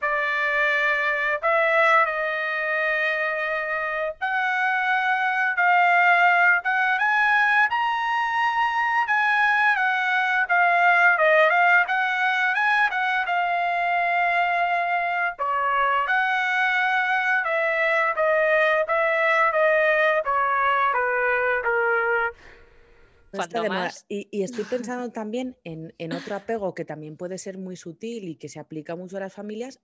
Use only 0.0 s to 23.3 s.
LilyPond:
\new Staff \with { instrumentName = "trumpet" } { \time 4/4 \tempo 4 = 86 d''2 e''4 dis''4~ | dis''2 fis''2 | f''4. fis''8 gis''4 ais''4~ | ais''4 gis''4 fis''4 f''4 |
dis''8 f''8 fis''4 gis''8 fis''8 f''4~ | f''2 cis''4 fis''4~ | fis''4 e''4 dis''4 e''4 | dis''4 cis''4 b'4 ais'4 | }